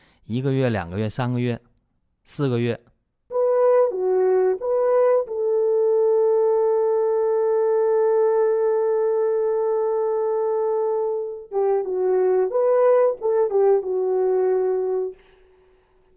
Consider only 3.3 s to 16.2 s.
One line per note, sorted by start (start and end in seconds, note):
3.30 3.91 B4
3.91 4.56 F#4
4.60 5.26 B4
5.27 11.51 A4
11.51 11.84 G4
11.84 12.50 F#4
12.50 13.16 B4
13.21 13.50 A4
13.50 13.82 G4
13.82 15.14 F#4